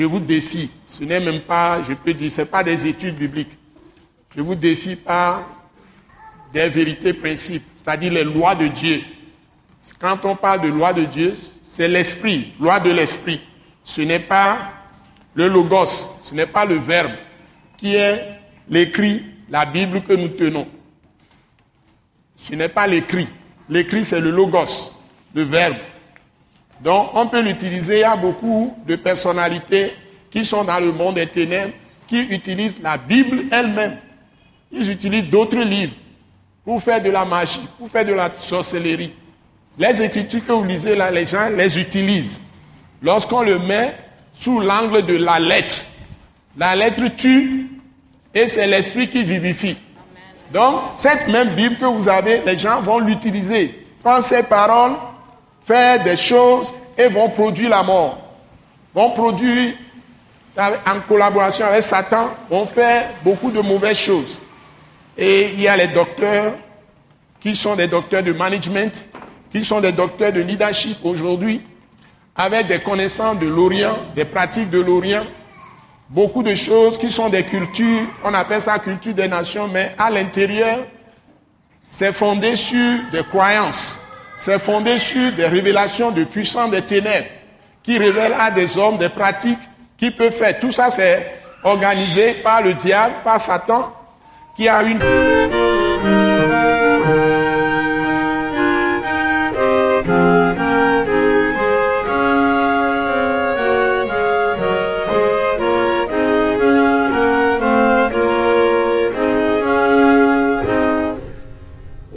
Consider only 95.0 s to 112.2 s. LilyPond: <<
  \new Staff \with { instrumentName = "clarinet" } { \time 4/4 \tempo 4 = 119 c''4 d''4 dis''4 f''4 | g''2. gis''4 | g''4 dis''4 f''4 g''4 | gis''2 f''2~ |
f''4 fis''4 f''4 dis''4~ | dis''4 cis''4 dis''4 f''4 | fis''4 f''4 cis''2 | dis''4 f''2 dis''4 | }
  \new Staff \with { instrumentName = "violin" } { \time 4/4 g'8 a'8 ais'2.~ | ais'1~ | ais'4 c''4 gis'4 ais'4 | gis'4 c''4 cis''2~ |
cis''1 | c''4 ais'4 gis'2 | ais'4 c''4 ais'2 | gis'1 | }
  \new Staff \with { instrumentName = "clarinet" } { \time 4/4 dis'4 f'4 dis'4. d'8 | dis'2. f'4 | dis'4 g'4 c'4 cis'4 | dis'4 gis'2.~ |
gis'4 fis'4 gis'4 ais'4 | gis'4 f'4 dis'4 cis'4~ | cis'4 c'4 f'2 | dis'4 cis'2 dis'4 | }
  \new Staff \with { instrumentName = "double bass" } { \time 4/4 c'4 ais8 gis8 g8. dis16 ais4 | dis2 dis'4 d'4 | dis'4 c'4 f4 ais4 | c'4 gis4 cis'2 |
c'4 ais4 gis4 fis4 | gis4 ais4 c'4 cis'4 | ais4 a4 ais2 | c'4 cis'2 c'4 | }
>>